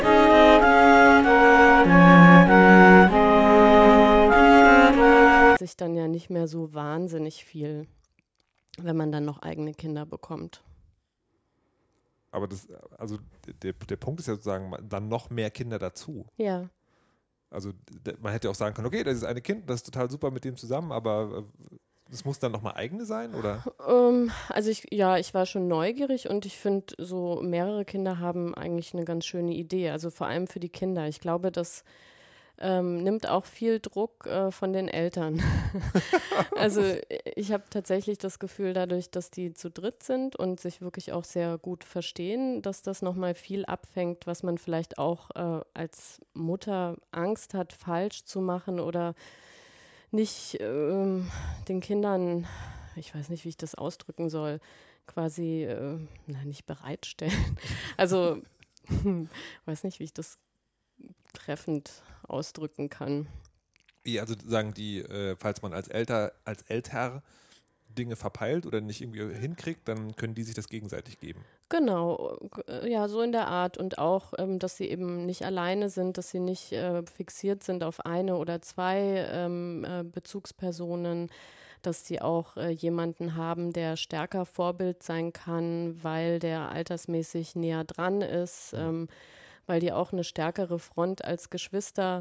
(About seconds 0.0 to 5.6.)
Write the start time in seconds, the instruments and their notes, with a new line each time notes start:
0.00 cello C#4, viola D#4, saxophone G#4, clarinet D#5
0.30 cello C4
0.60 viola C#4, cello C#4, clarinet F5
1.23 cello A#3, saxophone A#4, clarinet F#5
1.85 cello F3, saxophone C#5, clarinet G#5
2.46 cello F#3, saxophone A#4, clarinet F#5
3.06 cello G#3, viola C4, saxophone G#4, clarinet D#5
4.28 clarinet F5
4.35 cello C#4, viola C#4
4.65 cello C4
4.94 cello A#3, saxophone A#4, clarinet F#5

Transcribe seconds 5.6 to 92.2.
sich dann ja nicht mehr so wahnsinnig viel, wenn man dann noch eigene Kinder bekommt. Aber das, also der, der Punkt ist ja sozusagen, dann noch mehr Kinder dazu. Ja. Also man hätte auch sagen können, okay, das ist eine Kind, das ist total super mit dem zusammen, aber äh, das muss dann nochmal eigene sein, oder? Ähm, also ich, ja, ich war schon neugierig und ich finde, so mehrere Kinder haben eigentlich eine ganz schöne Idee. Also vor allem für die Kinder. Ich glaube, das ähm, nimmt auch viel Druck äh, von den Eltern. also ich habe tatsächlich das Gefühl, dadurch, dass die zu dritt sind und sich wirklich auch sehr gut verstehen, dass das nochmal viel abfängt, was man vielleicht auch äh, als Mutter Angst hat, falsch zu machen oder nicht äh, den Kindern, ich weiß nicht, wie ich das ausdrücken soll, quasi äh, na, nicht bereitstellen. Also weiß nicht, wie ich das treffend ausdrücken kann. Ja, also sagen die, äh, falls man als Elter, als Älter Dinge verpeilt oder nicht irgendwie hinkriegt, dann können die sich das gegenseitig geben. Genau, äh, ja, so in der Art. Und auch, ähm, dass sie eben nicht alleine sind, dass sie nicht äh, fixiert sind auf eine oder zwei ähm, äh, Bezugspersonen, dass sie auch äh, jemanden haben, der stärker Vorbild sein kann, weil der altersmäßig näher dran ist, ähm, weil die auch eine stärkere Front als Geschwister